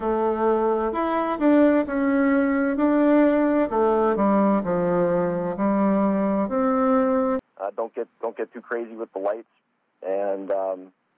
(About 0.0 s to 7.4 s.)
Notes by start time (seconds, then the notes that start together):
0.00 A3
0.92 E4
1.38 D4
1.86 C#4
2.77 D4
3.70 A3
4.15 G3
4.64 F3
5.56 G3
6.49 C4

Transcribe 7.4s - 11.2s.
Uh, don't get don't get too crazy with the lights, and, um,